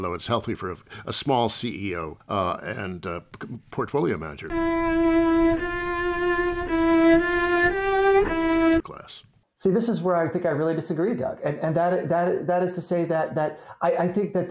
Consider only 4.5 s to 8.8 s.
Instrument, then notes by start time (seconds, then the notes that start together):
cello
4.50 E4
5.59 F4
6.68 E4
7.19 F4
7.70 G4
8.28 E4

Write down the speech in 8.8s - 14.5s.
class. See, this is where I think I really disagree, Doug, and and that that that is to say that that I, I think that